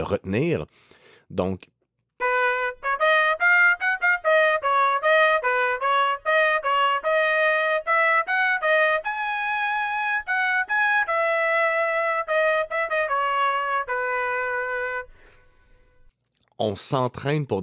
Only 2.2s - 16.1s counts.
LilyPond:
\new Staff \with { instrumentName = "trumpet" } { \time 4/4 \tempo 4 = 149 b'4. cis''8 dis''4 f''4 | fis''8 f''8 dis''4 cis''4 dis''4 | b'4 cis''4 dis''4 cis''4 | dis''2 e''4 fis''4 |
dis''4 gis''2. | fis''4 gis''4 e''2~ | e''4 dis''4 e''8 dis''8 cis''4~ | cis''4 b'2. | }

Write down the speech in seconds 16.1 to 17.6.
on s'entraîne pour